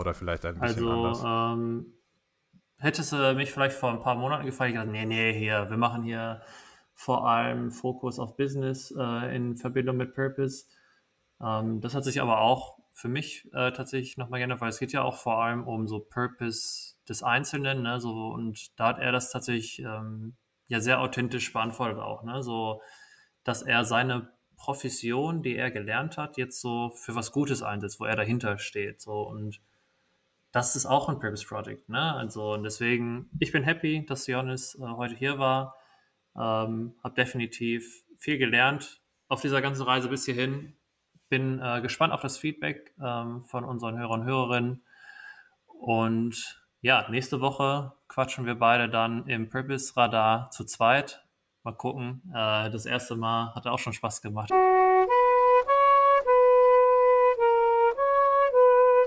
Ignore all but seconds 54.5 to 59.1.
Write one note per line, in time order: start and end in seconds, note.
54.50 55.06 F#4
55.06 55.64 B4
55.65 56.22 C#5
56.24 57.36 B4
57.36 57.93 A#4
57.94 58.50 C#5
58.50 59.06 B4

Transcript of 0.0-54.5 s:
oder vielleicht ein bisschen Also, anders. ähm, hättest du mich vielleicht vor ein paar Monaten gefragt, ich gesagt, nee, nee, hier, wir machen hier vor allem Fokus auf Business äh, in Verbindung mit Purpose. Ähm, das hat sich aber auch für mich äh, tatsächlich nochmal geändert, weil es geht ja auch vor allem um so Purpose des Einzelnen, ne, so, und da hat er das tatsächlich ähm, ja sehr authentisch beantwortet auch, ne, so, dass er seine Profession, die er gelernt hat, jetzt so für was Gutes einsetzt, wo er dahinter steht, so, und das ist auch ein Purpose Project, ne? Also und deswegen, ich bin happy, dass Johannes äh, heute hier war. Ähm, hab definitiv viel gelernt auf dieser ganzen Reise bis hierhin. Bin äh, gespannt auf das Feedback ähm, von unseren Hörern und Hörerinnen. Und ja, nächste Woche quatschen wir beide dann im Purpose Radar zu zweit. Mal gucken. Äh, das erste Mal hat auch schon Spaß gemacht.